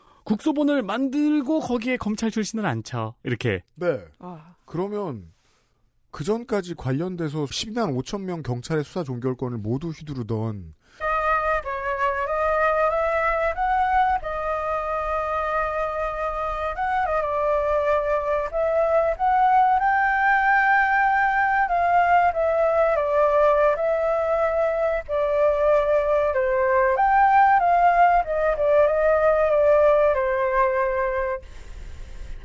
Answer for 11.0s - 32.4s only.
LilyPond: \new Staff \with { instrumentName = "flute" } { \time 4/4 \tempo 4 = 94 dis''4 cis''4 dis''4 e''4 | fis''4 dis''2.~ | dis''4 fis''8 dis''16 d''2 e''16~ | e''8. fis''4 g''2~ g''16~ |
g''8. f''4 e''4 d''4~ d''16 | e''2 d''2 | c''4 g''4 f''4 dis''8 d''8 | dis''4 d''4 c''2 | }